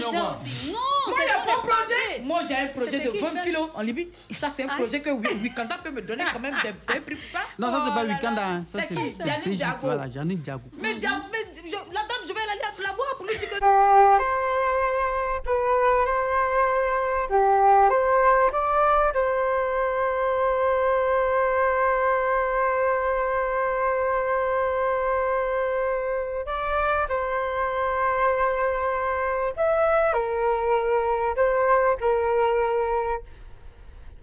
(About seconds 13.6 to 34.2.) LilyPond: \new Staff \with { instrumentName = "flute" } { \time 4/4 \tempo 4 = 98 g'4 c''2 b'4 | c''2 g'4 c''4 | d''4 c''2.~ | c''1~ |
c''1~ | c''4 d''4 c''2~ | c''2 e''4 ais'4~ | ais'4 c''4 ais'2 | }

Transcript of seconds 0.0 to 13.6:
projet aussi. Non, Moi, c'est il y a dans un les projet. Moi, j'ai un projet de qui 20 fait- kilos en Libye. Ça, c'est un Aïe. projet que Wi- Wikanda peut me donner quand même des, des prix pour ça. Non, ça, c'est Oh pas là Wikanda. hein. Ça, C'est Diago? Voilà, Janine Diago. Mais, Dia- mais je- la dame, je vais aller la, voir pour lui dire que